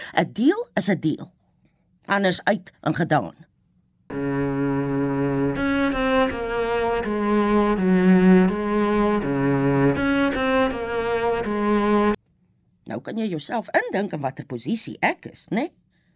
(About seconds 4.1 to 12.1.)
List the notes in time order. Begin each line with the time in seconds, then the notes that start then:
4.10 C#3
5.56 C#4
5.92 C4
6.30 A#3
7.04 G#3
7.77 F#3
8.48 G#3
9.22 C#3
9.95 C#4
10.34 C4
10.70 A#3
11.44 G#3